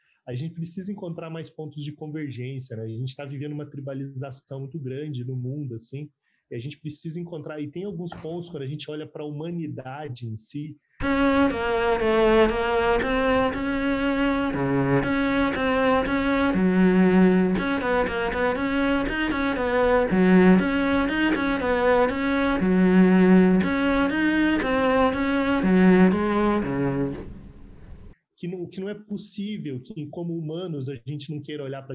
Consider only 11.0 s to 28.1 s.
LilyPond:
\new Staff \with { instrumentName = "cello" } { \time 4/4 \tempo 4 = 119 cis'4 ais4 a4 ais4 | c'4 cis'2 cis4 | cis'4 c'4 cis'4 fis4~ | fis4 cis'8 b8 ais8 b8 cis'4 |
dis'8 cis'8 b4 fis4 cis'4 | dis'8 cis'8 b4 cis'4 fis4~ | fis4 cis'4 dis'4 c'4 | cis'4 fis4 gis4 cis4 | }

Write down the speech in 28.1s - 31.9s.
que não, que não é possível que, como humanos, a gente não queira olhar para